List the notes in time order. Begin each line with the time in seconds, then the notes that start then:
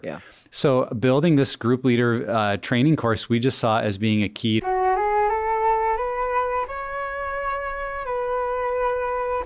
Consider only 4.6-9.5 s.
4.62 F#4
4.95 G#4
5.29 A4
5.96 B4
6.67 C#5
8.05 B4